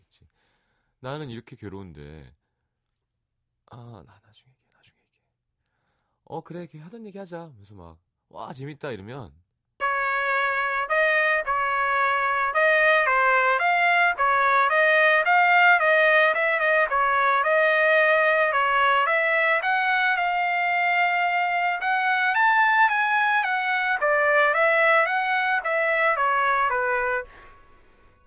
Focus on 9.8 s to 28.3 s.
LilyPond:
\new Staff \with { instrumentName = "trumpet" } { \time 4/4 \tempo 4 = 110 cis''2 dis''4 cis''4~ | cis''4 dis''4 c''4 f''4 | cis''4 dis''4 f''4 dis''4 | e''8 dis''8 cis''4 dis''2 |
cis''4 e''4 fis''4 f''4~ | f''2 fis''4 a''4 | gis''4 fis''4 d''4 e''4 | fis''4 e''4 cis''4 b'4 | }